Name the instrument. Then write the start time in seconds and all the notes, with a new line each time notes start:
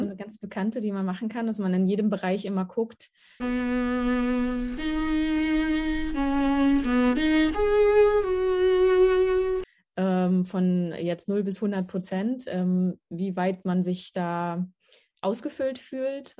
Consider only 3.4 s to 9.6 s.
viola
3.40 B3
4.78 D#4
6.14 C#4
6.84 B3
7.16 D#4
7.54 G#4
8.23 F#4